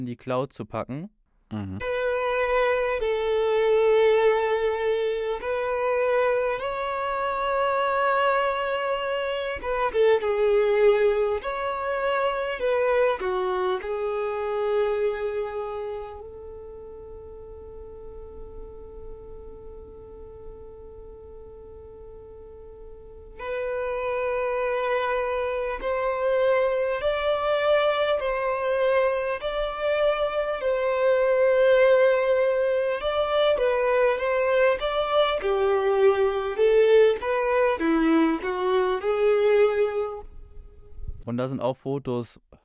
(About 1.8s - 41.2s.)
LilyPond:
\new Staff \with { instrumentName = "violin" } { \time 4/4 \tempo 4 = 50 b'4 a'2 b'4 | cis''2~ cis''8 b'16 a'16 gis'4 | cis''4 b'8 fis'8 gis'2 | a'1~ |
a'2 b'2 | c''4 d''4 c''4 d''4 | c''2 d''8 b'8 c''8 d''8 | g'4 a'8 b'8 e'8 fis'8 gis'4 | }